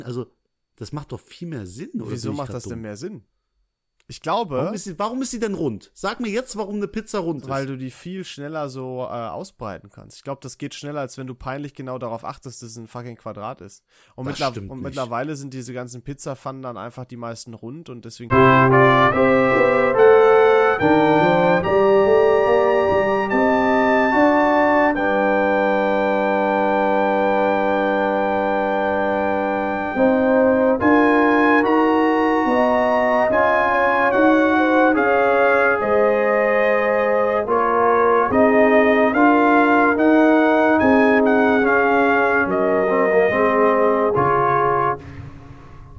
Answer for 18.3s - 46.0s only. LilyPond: <<
  \new Staff \with { instrumentName = "trumpet" } { \time 4/4 \tempo 4 = 72 c''8 d''8 e''4 fis''4 g''4 | ais''2 a''2 | g''1~ | g''2. gis''4 |
ais''2 gis''4 fis''4 | f''4 dis''2 cis''4 | dis''4 f''4 fis''4 gis''8 fis''8 | f''4 dis''2 cis''4 | }
  \new Staff \with { instrumentName = "horn" } { \time 4/4 g'4 c''2 ais'8 c''8 | d''2 dis''4 d''4 | b'1~ | b'2 c''4 ais'4~ |
ais'4 dis''4. cis''4 c''8 | cis''4 c''2 ais'4 | gis'4 ais'2 gis'4~ | gis'4 ais'4 gis'2 | }
  \new Staff \with { instrumentName = "trombone" } { \time 4/4 e'8 f'8 g'4 a'4 d'4 | g'2. fis'4 | d'1~ | d'2 dis'4 f'4 |
fis'2 f'4 fis'4 | gis'2. f'4 | dis'4 f'4 dis'2 | cis'4. c'16 ais16 c'4 f'4 | }
  \new Staff \with { instrumentName = "tuba" } { \time 4/4 c4 c'8 b8 a4 dis8 f8 | g8 a8 ais8 g8 c'4 d'4 | g1~ | g2 c'4 d'4 |
dis'4 b4 cis'4 dis'4 | cis'4 gis2 ais4 | c'4 d'4 dis'4 c'4 | cis'4 fis4 gis4 cis4 | }
>>